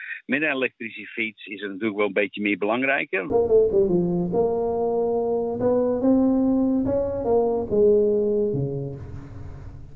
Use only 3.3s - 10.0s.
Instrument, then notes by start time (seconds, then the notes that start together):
tuba
3.30 A#3
3.47 A3
3.71 G3
3.88 F3
4.33 A#3
5.59 B3
6.01 C4
6.85 C#4
7.24 A#3
7.70 G#3
8.53 C#3